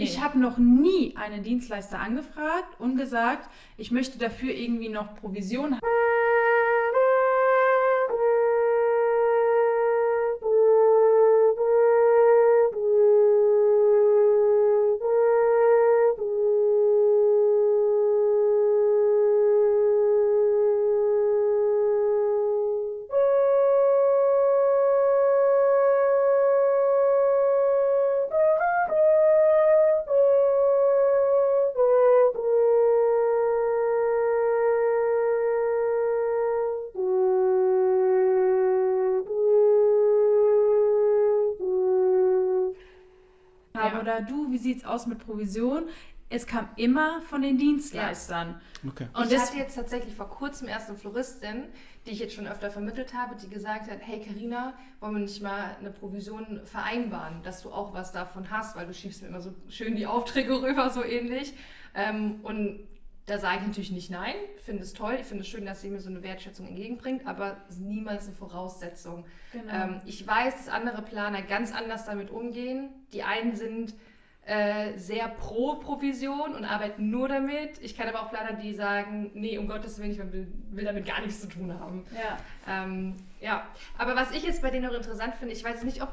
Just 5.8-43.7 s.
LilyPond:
\new Staff \with { instrumentName = "horn" } { \time 4/4 \tempo 4 = 52 ais'4 c''4 ais'2 | a'4 ais'4 gis'2 | ais'4 gis'2.~ | gis'2. cis''4~ |
cis''2.~ cis''8 dis''16 f''16 | dis''4 cis''4. b'8 ais'4~ | ais'2. fis'4~ | fis'4 gis'2 fis'4 | }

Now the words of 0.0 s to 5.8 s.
ich habe noch nie einen Dienstleister angefragt und gesagt, ich möchte dafür irgendwie noch Provision